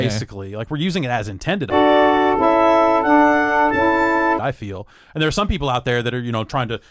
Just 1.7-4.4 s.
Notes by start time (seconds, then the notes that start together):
1.70 D4 F#4 A4 D5
2.36 C#4 E4 E5
3.02 D4 F#5
3.70 C#4 E4 A5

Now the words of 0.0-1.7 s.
Yeah. Basically, like we're using it as intended.